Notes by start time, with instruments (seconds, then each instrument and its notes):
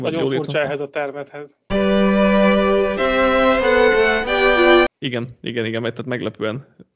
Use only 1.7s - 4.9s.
1.70 cello G3, viola G4, violin B4 D5
2.96 cello C4, violin C5 E5
3.59 cello B3, viola A4, violin F#5
3.94 cello A3
4.23 cello B3, viola G4, violin D5 G5
4.56 viola F4